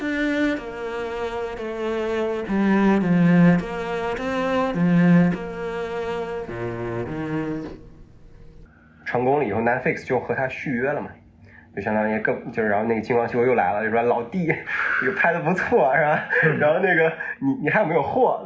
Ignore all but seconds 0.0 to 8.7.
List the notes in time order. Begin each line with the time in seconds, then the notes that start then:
0.00 D4
0.57 A#3
1.57 A3
2.48 G3
3.01 F3
3.59 A#3
4.17 C4
4.74 F3
5.34 A#3
6.48 A#2
7.06 D#3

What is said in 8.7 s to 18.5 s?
成功了以后，Netflix 就和他续约了嘛，就相当于更就是，然后那个金光秀又来了，就说老弟，这个拍的不错是吧？然后那个你你还有没有货？